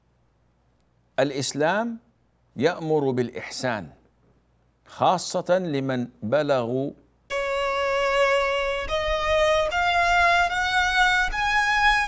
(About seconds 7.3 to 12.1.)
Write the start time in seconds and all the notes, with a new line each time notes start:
7.30 C#5
8.88 D#5
9.71 F5
10.49 F#5
11.32 G#5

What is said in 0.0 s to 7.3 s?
الإسلام يأمر بالإحسان خاصة لمن بلغوا